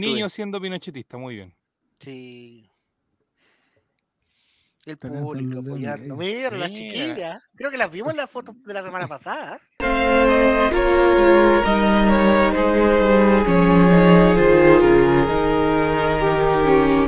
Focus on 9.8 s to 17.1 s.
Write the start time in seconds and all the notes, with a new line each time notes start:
9.80 A3 C4 C5 F5
10.28 D#5
10.71 A#3 F4 A#4 C#5
11.16 G#3
11.64 G3 D#4 D#5
12.08 C#5
12.51 G#3 G#4 C5
12.99 G3
13.45 F3 C#4 C#5
13.91 D#4
14.35 D#3 F4 C5
14.80 C#3 A#4
15.27 D#3 D#4
16.19 G4
16.64 C#4